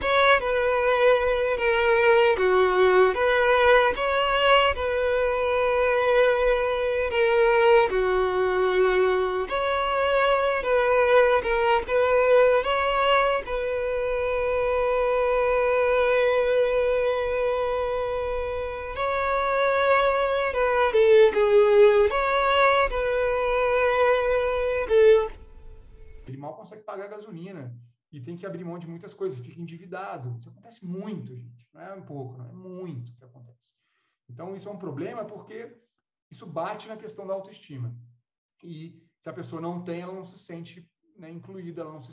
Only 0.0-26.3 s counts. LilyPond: \new Staff \with { instrumentName = "violin" } { \time 4/4 \tempo 4 = 76 cis''8 b'4. ais'4 fis'4 | b'4 cis''4 b'2~ | b'4 ais'4 fis'2 | cis''4. b'4 ais'8 b'4 |
cis''4 b'2.~ | b'1 | cis''2 b'8 a'8 gis'4 | cis''4 b'2~ b'8 a'8 | }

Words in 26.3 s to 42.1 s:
Ele mal consegue pagar a gasolina e tem que abrir mão de muitas coisas, fica endividado. Isso acontece muito, gente. Não é um pouco, não é muito que acontece. Então, isso é um problema porque isso bate na questão da autoestima. E se a pessoa não tem, ela não se sente né, incluída, ela não se